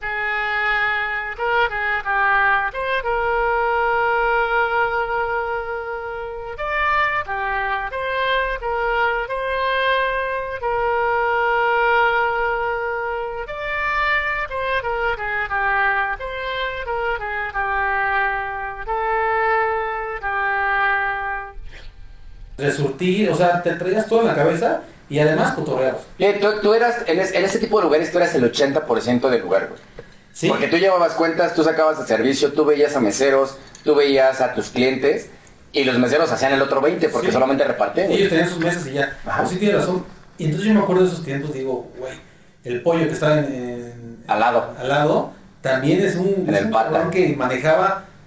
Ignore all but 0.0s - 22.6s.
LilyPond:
\new Staff \with { instrumentName = "oboe" } { \time 4/4 \tempo 4 = 89 gis'2 ais'8 gis'8 g'4 | c''8 ais'2.~ ais'8~ | ais'4.~ ais'16 d''4 g'4 c''16~ | c''8. ais'4 c''2 ais'16~ |
ais'1 | d''4. c''8 ais'8 gis'8 g'4 | c''4 ais'8 gis'8 g'2 | a'2 g'2 | }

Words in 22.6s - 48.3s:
resurtir, o sea, te traigas todo en la cabeza y además cotorreos. tú, tú, eras, en, en, ese tipo de lugares, tú eras el 80% del lugar, güey. ¿Sí? Porque tú llevabas cuentas, tú sacabas el servicio, tú veías a meseros, tú veías a tus clientes y los meseros hacían el otro 20 porque solamente reparten. ellos tenían sus mesas y ya. Pues sí, tiene razón. Y entonces yo me acuerdo de esos tiempos, digo, güey, el pollo que estaba en, al lado. Al lado, también es un, en el pata. que manejaba